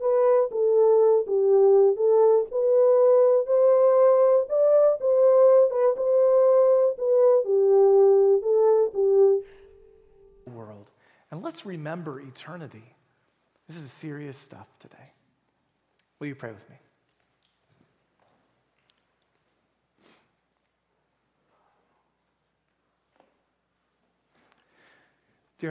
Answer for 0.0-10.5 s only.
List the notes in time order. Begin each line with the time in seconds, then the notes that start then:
0.00 B4
0.51 A4
1.26 G4
1.96 A4
2.51 B4
3.46 C5
4.48 D5
5.00 C5
5.70 B4
5.97 C5
6.98 B4
7.44 G4
8.42 A4
8.93 G4